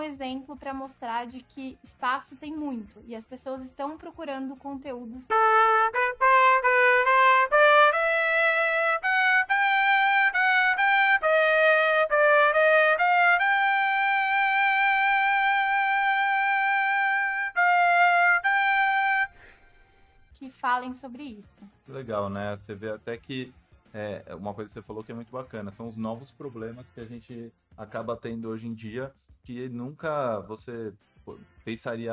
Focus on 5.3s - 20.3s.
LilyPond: \new Staff \with { instrumentName = "trumpet" } { \time 4/4 \tempo 4 = 137 a'4. b'8 c''4 b'4 | c''4 d''4 e''2~ | e''8 fis''4 g''2 fis''8~ | fis''8 g''4 dis''2 d''8~ |
d''8 dis''4 f''4 g''4.~ | g''1~ | g''1 | f''2 g''2 | }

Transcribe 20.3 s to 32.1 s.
que falem sobre isso. Legal, né? Você vê até que é, uma coisa que você falou que é muito bacana, são os novos problemas que a gente acaba tendo hoje em dia que nunca você pensaria